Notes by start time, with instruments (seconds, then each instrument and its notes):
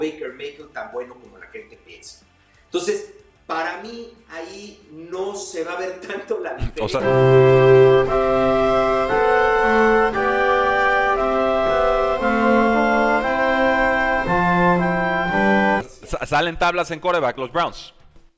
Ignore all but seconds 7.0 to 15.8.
7.00 double bass C3, trombone E4, viola G4, clarinet C5
8.06 double bass C4, trombone G4, viola C5, clarinet E5
9.07 double bass B3, trombone A4, clarinet F#5
9.62 double bass A3
10.12 double bass B3, trombone G4, viola D5, clarinet G5
11.14 double bass C4, viola C5, clarinet E5
11.68 double bass B3
12.19 double bass A3, trombone C4, clarinet F5
12.73 trombone D4
13.21 double bass C4, trombone E4, clarinet G5
14.26 double bass F3, trombone F4, clarinet A5
14.76 trombone E4, clarinet G5
15.28 double bass G3, trombone D4, viola B4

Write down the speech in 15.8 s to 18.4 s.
O sea, salen tablas en coreback los Browns